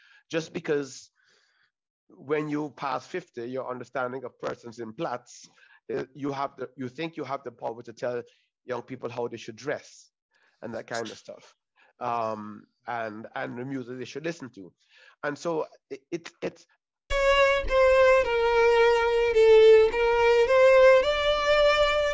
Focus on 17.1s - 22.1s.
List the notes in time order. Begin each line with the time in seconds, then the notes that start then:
17.10 C#5
17.68 C5
18.24 A#4
19.33 A4
19.92 A#4
20.47 C5
21.03 D5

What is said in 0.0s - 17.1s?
just because when you pass 50, your understanding of persons in plaits, eh, you have the, you think you have the power to tell young people how they should dress and that kind of stuff. Um, and and the music they should listen to. And so it, it it's